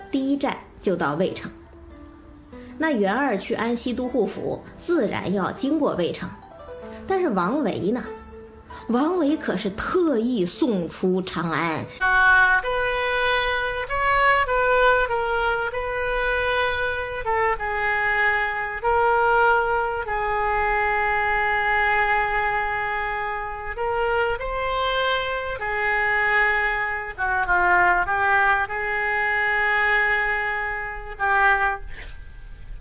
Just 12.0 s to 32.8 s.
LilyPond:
\new Staff \with { instrumentName = "oboe" } { \time 4/4 \tempo 4 = 97 fis'4 b'2 cis''4 | b'4 ais'4 b'2~ | b'8 a'8 gis'2 ais'4~ | ais'4 gis'2.~ |
gis'2. ais'4 | c''2 gis'2~ | gis'8 fis'8 f'4 g'4 gis'4~ | gis'2. g'4 | }